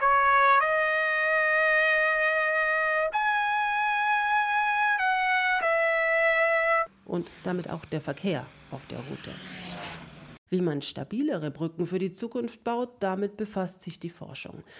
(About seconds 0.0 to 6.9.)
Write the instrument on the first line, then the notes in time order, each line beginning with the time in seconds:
trumpet
0.00 C#5
0.60 D#5
3.12 G#5
4.98 F#5
5.61 E5